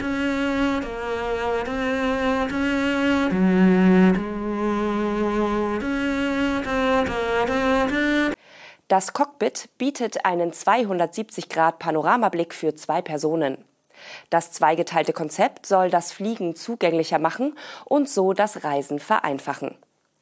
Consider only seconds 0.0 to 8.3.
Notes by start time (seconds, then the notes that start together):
0.00 C#4
0.82 A#3
1.66 C4
2.50 C#4
3.31 F#3
4.16 G#3
5.80 C#4
6.64 C4
7.07 A#3
7.47 C4
7.89 D4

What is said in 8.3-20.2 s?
Das Cockpit bietet einen 270 Grad Panoramablick für zwei Personen. Das zweigeteilte Konzept soll das Fliegen zugänglicher machen und so das Reisen vereinfachen.